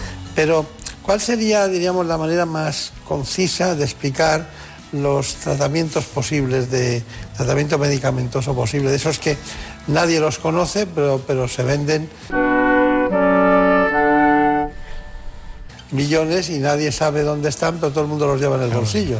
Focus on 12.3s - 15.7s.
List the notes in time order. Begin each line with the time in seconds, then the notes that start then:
12.30 B2 D4 F#4 B4
13.08 F#3 C#4 A4 D5
13.88 D3 D4 F#5